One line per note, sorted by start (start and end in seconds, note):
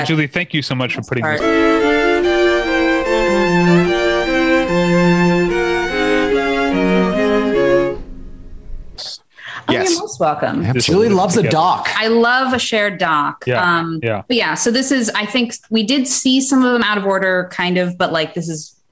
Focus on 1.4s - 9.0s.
1.40 1.81 C#4
1.40 1.82 E4
1.40 2.22 A4
1.40 1.80 E5
1.80 2.01 D4
1.80 2.25 D4
1.80 2.20 F5
2.01 2.63 F4
2.23 3.05 A#3
2.23 2.64 D5
2.23 3.04 G5
2.63 3.04 E4
2.63 3.67 C5
3.04 3.25 A3
3.04 4.25 F4
3.04 3.84 A5
3.28 3.46 G3
3.46 3.86 F3
3.67 3.76 D5
3.76 3.86 E5
3.84 4.26 A#3
3.84 4.26 D5
3.84 4.65 G5
4.25 4.67 C4
4.25 4.65 E4
4.25 5.47 C5
4.67 5.49 F3
4.67 5.90 F4
4.67 5.49 A5
5.47 5.89 A#3
5.47 5.88 A#4
5.47 6.32 F#5
5.89 6.30 C4
5.89 6.29 D#4
5.89 6.70 G#4
6.29 6.90 C#4
6.29 6.72 C#4
6.29 6.73 F5
6.70 7.12 F#3
6.70 7.10 A#4
6.70 7.54 D#5
6.93 7.02 C4
7.02 7.13 A#3
7.13 7.53 G#3
7.13 7.53 C4
7.13 7.98 G#4
7.53 7.93 C#3
7.53 7.94 F4
7.53 7.95 C#5